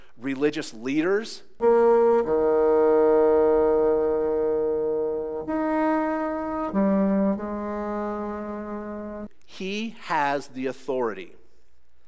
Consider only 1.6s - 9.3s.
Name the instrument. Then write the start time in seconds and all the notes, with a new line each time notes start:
bassoon
1.60 A#3
2.25 D#3
5.46 D#4
6.72 G3
7.36 G#3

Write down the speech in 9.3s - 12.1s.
He has the authority